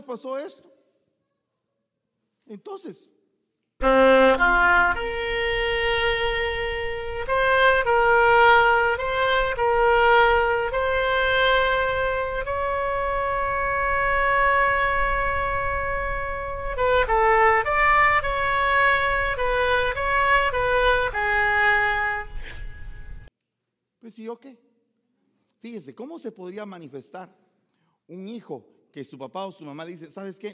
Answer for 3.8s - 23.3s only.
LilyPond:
\new Staff \with { instrumentName = "oboe" } { \time 4/4 \tempo 4 = 104 c'4 f'4 ais'2~ | ais'2 c''4 ais'4~ | ais'4 c''4 ais'2 | c''2. cis''4~ |
cis''1~ | cis''2~ cis''8 b'8 a'4 | d''4 cis''2 b'4 | cis''4 b'4 gis'2 | }